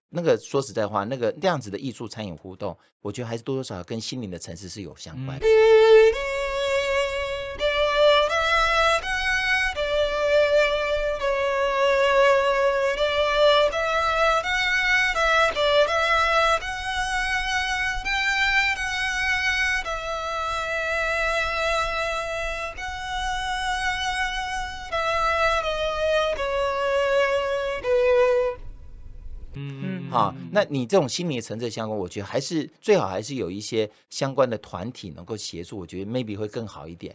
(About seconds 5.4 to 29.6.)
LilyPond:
\new Staff \with { instrumentName = "violin" } { \time 4/4 \tempo 4 = 83 a'4 cis''2 d''4 | e''4 fis''4 d''2 | cis''2~ cis''8 d''4 e''8~ | e''8 fis''4 e''8 d''8 e''4 fis''8~ |
fis''4. g''4 fis''4. | e''1 | fis''2. e''4 | dis''4 cis''2 b'4 | }